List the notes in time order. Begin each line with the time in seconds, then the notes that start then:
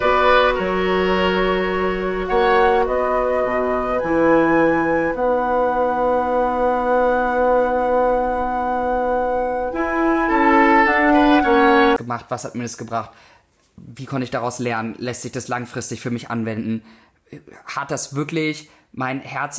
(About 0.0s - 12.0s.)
0.00 B3 F#4 B4 D5
0.54 F#3 A#4 C#5
2.26 A#3 C#5 F#5
2.85 B3 B4 D#5
3.44 B2
3.98 E3 E4 G#5
5.13 B3 D#4 F#5
9.72 E4 G#5
10.28 C#4 A4 A5
10.85 D4 F#5
11.13 B4
11.42 A#3 C#4 C#5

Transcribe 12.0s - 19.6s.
gemacht, was hat mir das gebracht, wie konnte ich daraus lernen, lässt sich das langfristig für mich anwenden, hat das wirklich mein Herz